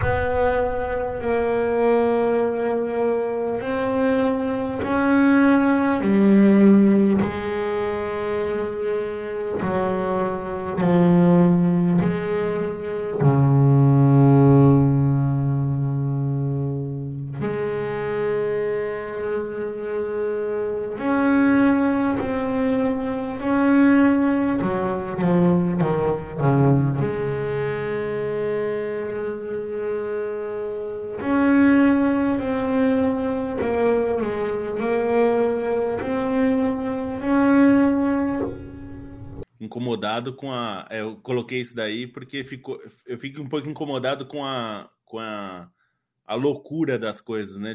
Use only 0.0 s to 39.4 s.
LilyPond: \new Staff \with { instrumentName = "double bass" } { \time 4/4 \tempo 4 = 50 b4 ais2 c'4 | cis'4 g4 gis2 | fis4 f4 gis4 cis4~ | cis2~ cis8 gis4.~ |
gis4. cis'4 c'4 cis'8~ | cis'8 fis8 f8 dis8 cis8 gis4.~ | gis2 cis'4 c'4 | ais8 gis8 ais4 c'4 cis'4 | }